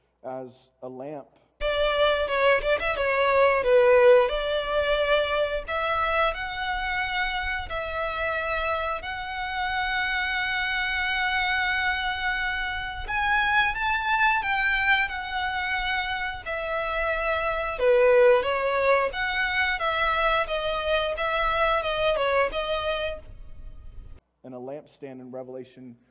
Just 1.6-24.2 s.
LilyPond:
\new Staff \with { instrumentName = "violin" } { \time 4/4 \tempo 4 = 89 d''4 cis''8 d''16 e''16 cis''4 b'4 | d''2 e''4 fis''4~ | fis''4 e''2 fis''4~ | fis''1~ |
fis''4 gis''4 a''4 g''4 | fis''2 e''2 | b'4 cis''4 fis''4 e''4 | dis''4 e''4 dis''8 cis''8 dis''4 | }